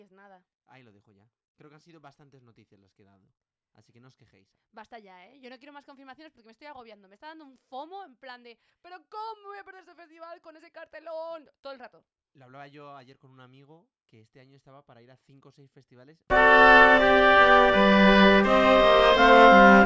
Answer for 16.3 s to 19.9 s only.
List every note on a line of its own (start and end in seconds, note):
16.30 17.36 C4
16.30 16.99 F#4
16.30 17.01 A4
16.30 18.44 D5
16.99 19.13 G4
16.99 17.72 G4
17.37 17.73 B3
17.72 18.44 G3
17.72 18.43 B4
18.43 18.80 C4
18.43 19.85 C5
18.43 19.16 D#5
18.80 19.15 A#3
19.14 19.50 A3
19.14 19.85 C4
19.14 19.85 F5
19.50 19.85 G3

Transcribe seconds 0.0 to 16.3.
es nada. Ahí lo dejo ya. Creo que han sido bastantes noticias las que he dado. Así que no os quejéis. Basta ya, ¿eh? Yo no quiero más confirmaciones porque me estoy agobiando. Me está dando un fomo en plan de, ¿pero cómo voy a perder este festival con ese cartelón? Todo el rato. Lo hablaba yo ayer con un amigo que este año estaba para ir a 5 o 6 festivales